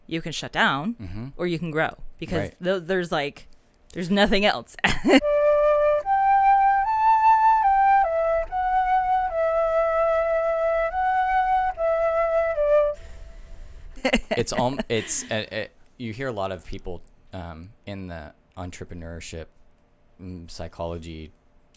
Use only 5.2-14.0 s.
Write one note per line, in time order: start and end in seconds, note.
5.20 6.02 D5
6.03 6.84 G5
6.84 7.63 A5
7.63 8.04 G5
8.04 8.44 E5
8.49 9.30 F#5
9.30 10.90 E5
10.90 11.72 F#5
11.76 12.55 E5
12.55 12.96 D5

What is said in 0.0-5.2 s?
You can shut down, Mm-hmm. or you can grow because Right. th- there's like there's nothing else.